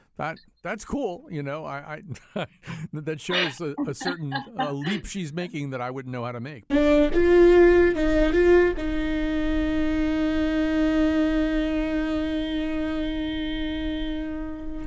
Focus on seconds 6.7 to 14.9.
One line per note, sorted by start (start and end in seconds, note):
6.70 7.10 D4
7.13 7.95 F4
7.95 8.32 D#4
8.32 8.74 F4
8.77 14.87 D#4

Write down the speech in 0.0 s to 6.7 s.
that that's cool. You know, I, I that shows a, a certain leap she's making that I wouldn't know how to make.